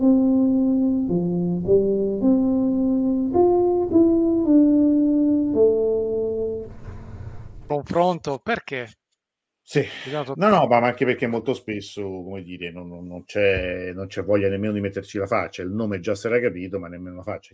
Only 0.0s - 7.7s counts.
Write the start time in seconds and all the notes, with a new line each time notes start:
0.00 C4
1.08 F3
1.66 G3
2.21 C4
3.33 F4
3.91 E4
4.44 D4
5.54 A3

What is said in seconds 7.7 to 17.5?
Il confronto, perché? Sì, no, no, ma anche perché molto spesso, come dire, non, non, c'è, non, c'è, voglia nemmeno di metterci la faccia, il nome già era capito, ma nemmeno la faccia,